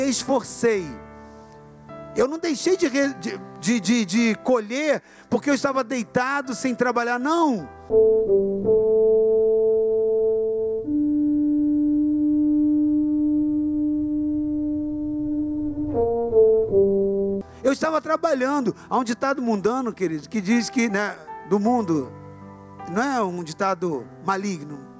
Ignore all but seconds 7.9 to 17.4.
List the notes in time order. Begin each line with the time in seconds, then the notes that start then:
7.90 A3
8.26 G3
8.64 A3
10.83 D4
15.94 A#3
16.30 A3
16.70 G3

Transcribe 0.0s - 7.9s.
esforcei. Eu não deixei de, de de, de, colher porque eu estava deitado sem trabalhar. Não,